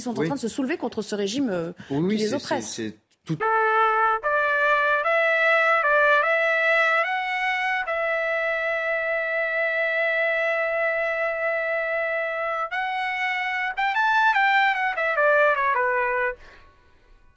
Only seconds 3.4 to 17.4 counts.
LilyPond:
\new Staff \with { instrumentName = "trumpet" } { \time 4/4 \tempo 4 = 148 a'2 d''2 | e''2 d''4 e''4~ | e''4 fis''2 e''4~ | e''1~ |
e''1~ | e''2. fis''4~ | fis''4. g''8 a''4 g''4 | fis''8 e''8 d''4 cis''8 b'4. | }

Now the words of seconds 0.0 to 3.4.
sont en train de se soulever contre ce régime qui les oppresse. C'est tout